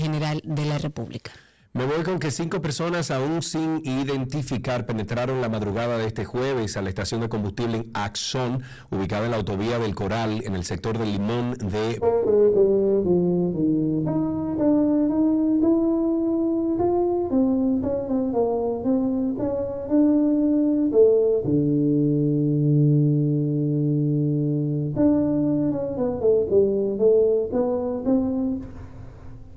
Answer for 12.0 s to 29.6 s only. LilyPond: \new Staff \with { instrumentName = "tuba" } { \time 4/4 \tempo 4 = 116 ais8 gis8 g4 f4 dis4 | dis'4 d'4 dis'4 e'4~ | e'4~ e'16 f'4 c'4 cis'8 c'16~ | c'16 ais4 c'4 cis'4 d'8.~ |
d'4~ d'16 a4 d4.~ d16~ | d1~ | d4 d'4. cis'8 b8 a8 | g4 a4 b4 c'4 | }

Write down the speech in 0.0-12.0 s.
General de la República. Me voy con que cinco personas aún sin identificar penetraron la madrugada de este jueves a la estación de combustible en Axón, ubicada en la autovía del Coral, en el sector del Limón de